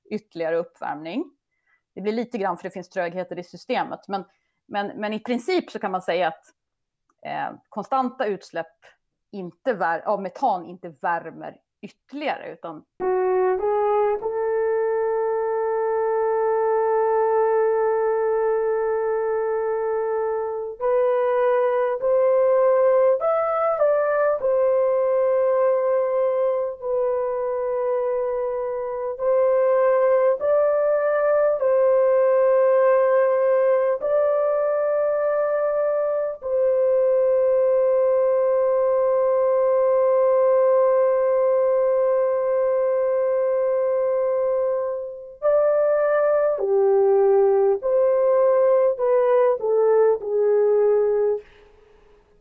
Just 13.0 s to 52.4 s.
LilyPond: \new Staff \with { instrumentName = "horn" } { \time 4/4 \tempo 4 = 50 fis'8 gis'8 a'2.~ | a'2~ a'8 b'4 c''8~ | c''8 e''8 d''8 c''2 b'8~ | b'4. c''4 d''4 c''8~ |
c''4. d''2 c''8~ | c''1~ | c''2. d''4 | g'4 c''4 b'8 a'8 gis'4 | }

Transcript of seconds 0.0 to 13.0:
ytterligare uppvärmning. Det blir lite grann för det finns trögheter i systemet, men, men, men i princip så kan man säga att eh, konstanta utsläpp inte vär, av metan inte värmer ytterligare, utan